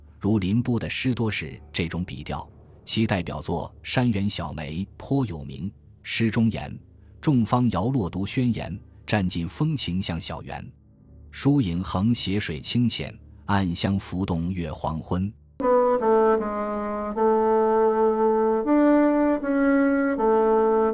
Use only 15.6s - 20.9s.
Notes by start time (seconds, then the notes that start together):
15.60 B3
16.00 A3
16.38 G#3
17.14 A3
18.64 D4
19.41 C#4
20.17 A3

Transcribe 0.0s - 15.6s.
如林波的诗多是这种笔调。其代表作《山园小梅》颇有名，诗中言：“众芳摇落独宣言，占尽风情向小园。疏影横斜水清浅，暗香浮动月黄昏。